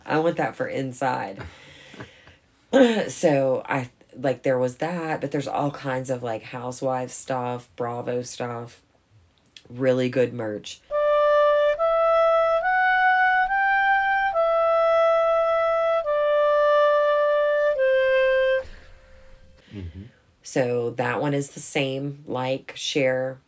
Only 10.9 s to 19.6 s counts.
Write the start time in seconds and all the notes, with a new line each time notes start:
10.90 D5
11.77 E5
12.61 F#5
13.47 G5
14.32 E5
16.04 D5
17.75 C5